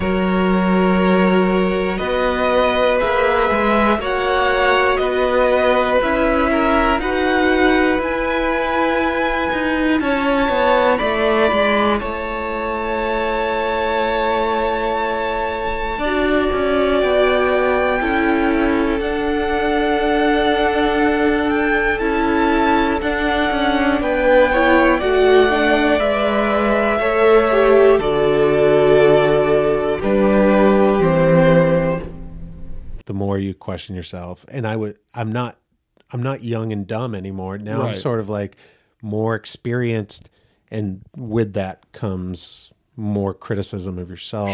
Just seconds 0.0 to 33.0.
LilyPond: <<
  \new Staff \with { instrumentName = "violin" } { \time 4/4 \tempo 4 = 60 cis''2 dis''4 e''4 | fis''4 dis''4 e''4 fis''4 | gis''2 a''4 b''4 | a''1~ |
a''4 g''2 fis''4~ | fis''4. g''8 a''4 fis''4 | g''4 fis''4 e''2 | d''2 b'4 c''4 | }
  \new Staff \with { instrumentName = "violin" } { \time 4/4 ais'2 b'2 | cis''4 b'4. ais'8 b'4~ | b'2 cis''4 d''4 | cis''1 |
d''2 a'2~ | a'1 | b'8 cis''8 d''2 cis''4 | a'2 g'2 | }
  \new Staff \with { instrumentName = "viola" } { \time 4/4 fis'2. gis'4 | fis'2 e'4 fis'4 | e'1~ | e'1 |
fis'2 e'4 d'4~ | d'2 e'4 d'4~ | d'8 e'8 fis'8 d'8 b'4 a'8 g'8 | fis'2 d'4 c'4 | }
  \new Staff \with { instrumentName = "cello" } { \time 4/4 fis2 b4 ais8 gis8 | ais4 b4 cis'4 dis'4 | e'4. dis'8 cis'8 b8 a8 gis8 | a1 |
d'8 cis'8 b4 cis'4 d'4~ | d'2 cis'4 d'8 cis'8 | b4 a4 gis4 a4 | d2 g4 e4 | }
>>